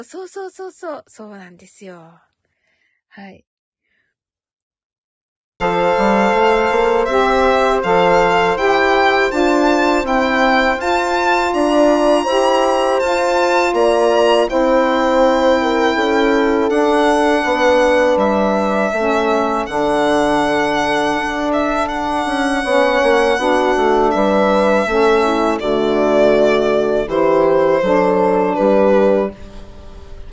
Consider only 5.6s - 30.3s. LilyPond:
<<
  \new Staff \with { instrumentName = "violin" } { \time 4/4 \tempo 4 = 81 f''2 e''4 f''4 | g''4 a''4 g''4 a''4 | ais''2 a''4 ais''4 | g''2. fis''4~ |
fis''4 e''2 fis''4~ | fis''4. e''8 fis''2~ | fis''4 e''2 d''4~ | d''4 c''2 b'4 | }
  \new Staff \with { instrumentName = "horn" } { \time 4/4 c''1~ | c''1 | d''4 c''2 d''4 | c''4. ais'8 a'2 |
b'2 a'2~ | a'2. cis''4 | fis'4 b'4 a'8 e'8 fis'4~ | fis'4 g'4 a'4 g'4 | }
  \new Staff \with { instrumentName = "saxophone" } { \time 4/4 a'2 g'4 a'4 | g'4 f'4 c'4 f'4~ | f'4 g'4 f'2 | e'2. d'4~ |
d'2 cis'4 d'4~ | d'2. cis'4 | d'2 cis'4 a4~ | a4 e'4 d'2 | }
  \new Staff \with { instrumentName = "bassoon" } { \time 4/4 f8 g8 a8 ais8 c'4 f4 | e'4 d'4 e'4 f'4 | d'4 e'4 f'4 ais4 | c'2 cis'4 d'4 |
b4 g4 a4 d4~ | d4 d'4. cis'8 b8 ais8 | b8 a8 g4 a4 d4~ | d4 e4 fis4 g4 | }
>>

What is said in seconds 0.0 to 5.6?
そうそうそうそう。そうなんですよ。はい。